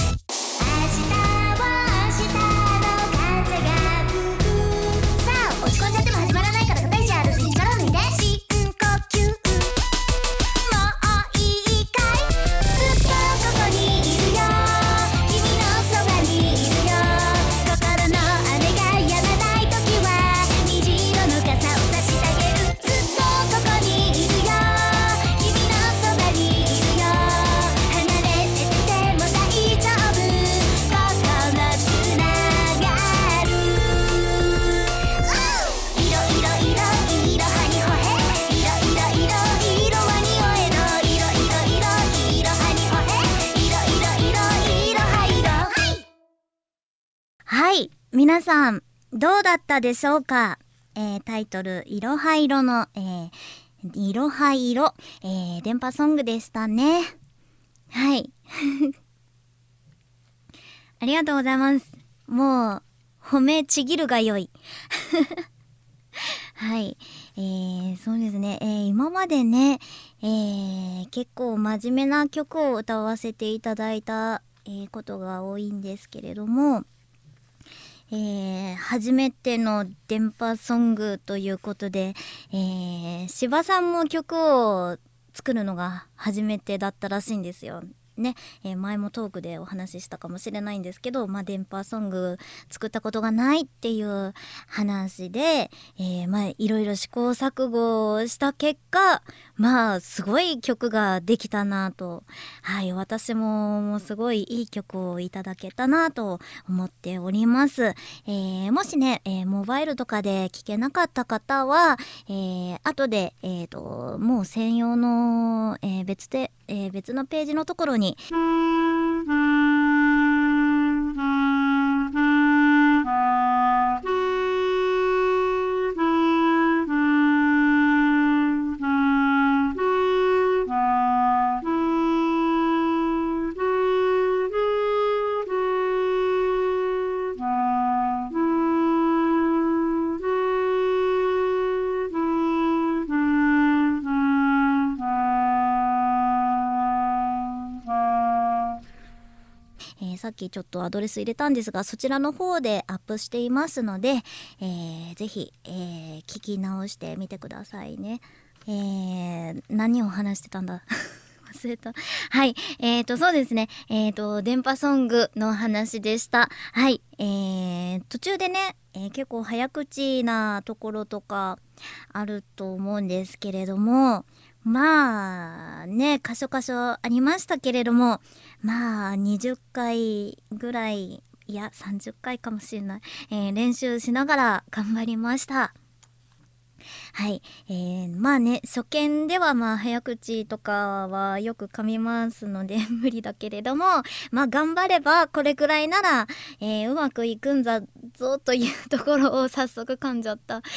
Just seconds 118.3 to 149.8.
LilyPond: \new Staff \with { instrumentName = "clarinet" } { \time 4/4 \tempo 4 = 63 e'4 d'2 cis'4 | d'4 b4 fis'2 | e'4 d'2 cis'4 | fis'4 b4 e'2 |
fis'4 gis'4 fis'2 | b4 e'2 fis'4~ | fis'4 e'4 d'4 cis'4 | b2. ais4 | }